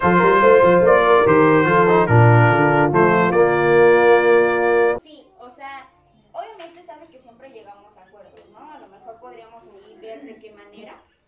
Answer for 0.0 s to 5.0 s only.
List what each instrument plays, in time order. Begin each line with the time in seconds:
0.00 tuba F3, trombone F4, horn A4, trumpet C5
0.17 tuba G3, horn A#4
0.40 tuba A3, horn C5
0.62 tuba F3
0.81 tuba A#3, trumpet D5
1.06 horn A#4
1.26 tuba D#3, trombone G4, trumpet C5
1.65 tuba F3, trombone F4, horn A4
1.88 trombone D#4
2.07 tuba A#2, trombone D4, horn F4, trumpet A#4
2.50 tuba D3
2.91 tuba F3, trombone A3, trumpet C5
3.31 tuba A#3, trombone A#3, trumpet D5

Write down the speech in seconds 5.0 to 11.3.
Sí, o sea, obviamente saben que siempre llegamos a acuerdos, ¿no? A lo mejor podríamos ahí ver de qué manera,